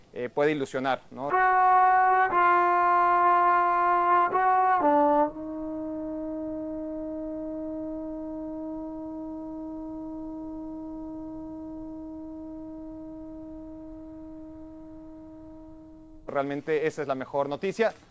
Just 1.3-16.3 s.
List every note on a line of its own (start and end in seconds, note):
1.30 2.30 F#4
2.30 4.30 F4
4.31 4.81 F#4
4.81 5.28 D4
5.28 16.28 D#4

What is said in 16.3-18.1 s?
Realmente esa es la mejor noticia.